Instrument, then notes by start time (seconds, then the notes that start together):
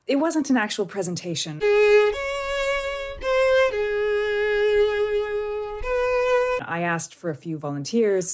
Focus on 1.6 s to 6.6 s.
violin
1.60 G#4
2.12 C#5
3.22 C5
3.71 G#4
5.82 B4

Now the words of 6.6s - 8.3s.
I asked for a few volunteers.